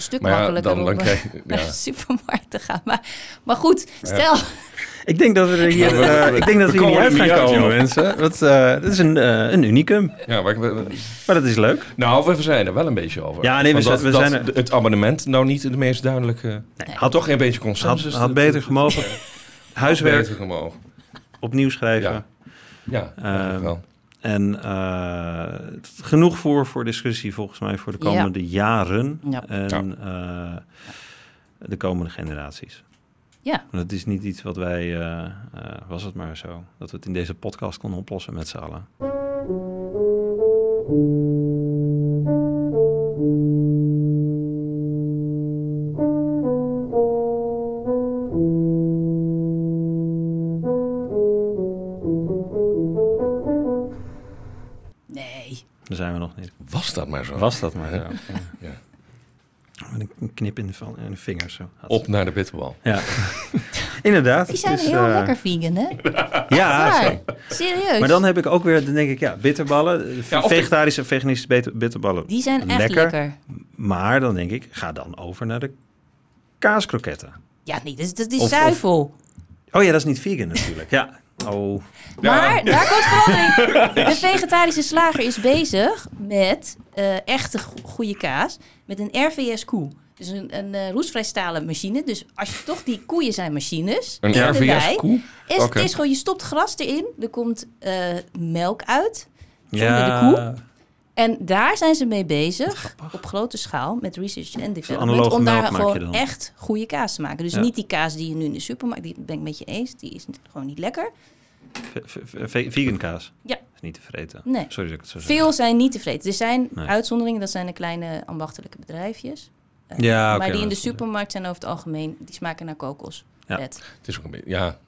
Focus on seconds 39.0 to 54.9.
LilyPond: \new Staff \with { instrumentName = "tuba" } { \time 4/4 \tempo 4 = 129 cis'4 fis4 gis4 a4 | d2. d'4 | a4 d2.~ | d2. d'4 |
b4 ais2 b4 | e1~ | e4 b4 gis4 fis4 | e8 fis8 gis8 e8 a8 b8 d'8 b8 | }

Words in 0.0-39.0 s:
een stuk ja, makkelijker dan, dan om eh, krijg je... naar Ja. de supermarkt te gaan. Maar, maar goed, stel. Ik denk dat we er hier, eh, ik denk dat we we hier niet komen uit gaan komen, joh. mensen. Dat, eh, dat is een, een unicum. Ja, maar, we- we- Maar dat is leuk. nou, we zijn er wel een beetje over. Ja, nee, we dat, we dat zijn er- Het abonnement nou niet de meest duidelijke... Nee, Had toch een beetje had, consensus. had beter gemogen. Huiswerk Beter gemogen. opnieuw schrijven. Ja. Ja, Ehm, wel. En eh, genoeg voor, voor discussie volgens mij voor de Ja. komende jaren. Ja. En eh, de komende generaties. Ja. Want het is niet iets wat wij, eh, eh, was het maar zo, dat we het in deze podcast konden oplossen met z'n allen.